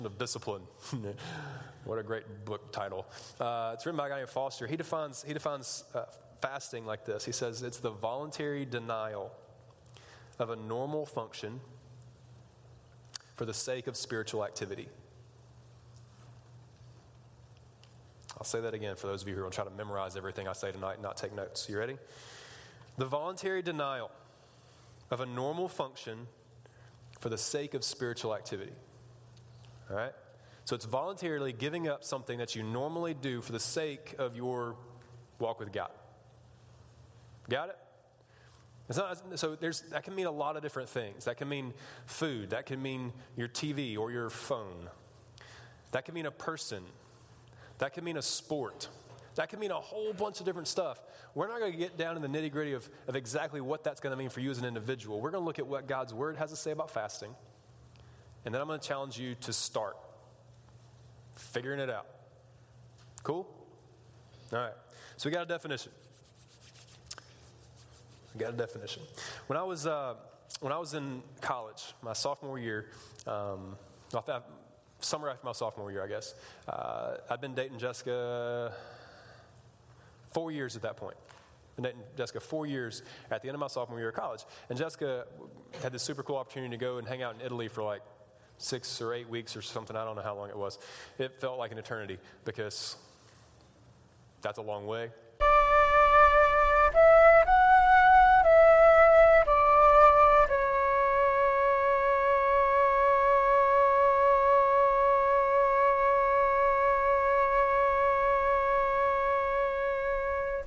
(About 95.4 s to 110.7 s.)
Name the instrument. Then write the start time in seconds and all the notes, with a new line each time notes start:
flute
95.40 D5
96.93 E5
97.45 F#5
98.43 E5
99.45 D5
100.48 C#5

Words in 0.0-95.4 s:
of Discipline. what a great book title. Uh, it's written by a guy named Foster. He defines, he defines uh, fasting like this. He says it's the voluntary denial of a normal function for the sake of spiritual activity. I'll say that again for those of you who are going to try to memorize everything I say tonight and not take notes. You ready? The voluntary denial of a normal function for the sake of spiritual activity. All right? So it's voluntarily giving up something that you normally do for the sake of your walk with God. Got it? Not, so there's, that can mean a lot of different things. That can mean food. That can mean your TV or your phone. That can mean a person. That can mean a sport. That can mean a whole bunch of different stuff. We're not going to get down in the nitty gritty of, of exactly what that's going to mean for you as an individual. We're going to look at what God's word has to say about fasting. And then I'm going to challenge you to start figuring it out. Cool? All right. So we got a definition. We got a definition. When I was uh, when I was in college, my sophomore year, um, summer after my sophomore year, I guess, uh, I'd been dating Jessica four years at that point. Been dating Jessica four years at the end of my sophomore year of college, and Jessica had this super cool opportunity to go and hang out in Italy for like six or eight weeks or something. I don't know how long it was. It felt like an eternity because that's a long way,